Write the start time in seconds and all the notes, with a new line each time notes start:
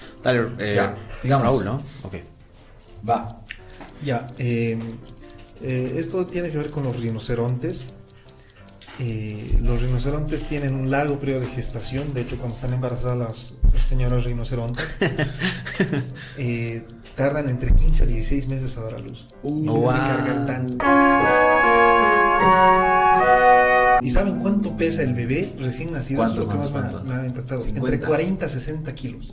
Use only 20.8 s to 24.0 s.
20.80 C#4 F4 C#5 G#5
21.22 B3 D#4
21.61 A#3 F4
22.01 G#3
22.38 F#3 F#4 A#5
22.80 G#5
23.19 B3 D#5 F#5